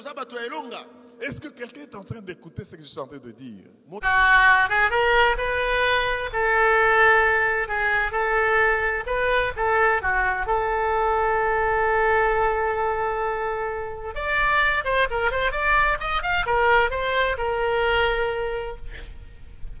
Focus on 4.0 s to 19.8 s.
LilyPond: \new Staff \with { instrumentName = "oboe" } { \time 4/4 \tempo 4 = 130 fis'4. gis'8 ais'4 b'4~ | b'4 a'2. | gis'4 a'2 b'4 | a'4 fis'4 a'2~ |
a'1~ | a'2 d''4. c''8 | ais'8 c''8 d''4 dis''8 f''8 ais'4 | c''4 ais'2. | }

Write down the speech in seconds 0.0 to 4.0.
Est-ce que quelqu'un est en train d'écouter ce que je suis en train de dire